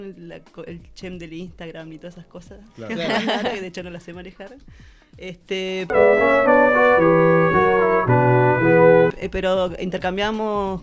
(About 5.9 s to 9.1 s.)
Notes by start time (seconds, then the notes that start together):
5.90 G#3 B3 D5 E5
6.18 A#3 C#4 C#5
6.44 B3 D4 D5
6.73 F#4 B4
6.96 E3 G4 C#5
7.52 F#3 F#4 A#4
7.79 E4
8.05 B2 D4 F#4 B4
8.58 E3 B3 G#4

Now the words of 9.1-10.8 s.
eh, pero intercambiamos